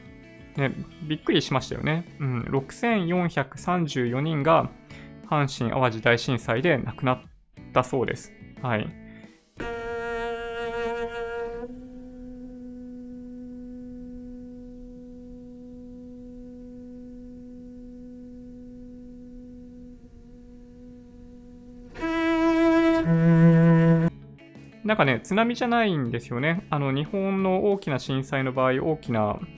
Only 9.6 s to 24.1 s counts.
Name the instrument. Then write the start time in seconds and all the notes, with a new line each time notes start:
cello
9.60 A#3
11.63 B3
22.00 E4
23.04 E3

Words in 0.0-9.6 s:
ね、びっくりしましたよね。うん。6434人が 阪神淡路大震災で亡くなったそうです。はい。